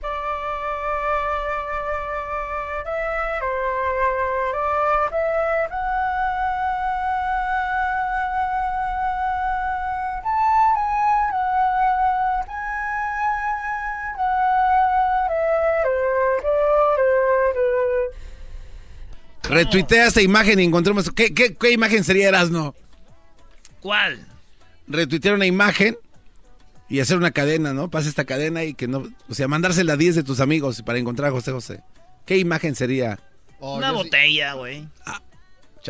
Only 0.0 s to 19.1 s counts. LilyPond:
\new Staff \with { instrumentName = "flute" } { \time 4/4 \tempo 4 = 106 d''1~ | d''4 e''4 c''2 | d''4 e''4 fis''2~ | fis''1~ |
fis''2 a''4 gis''4 | fis''2 gis''2~ | gis''4 fis''2 e''4 | c''4 d''4 c''4 b'4 | }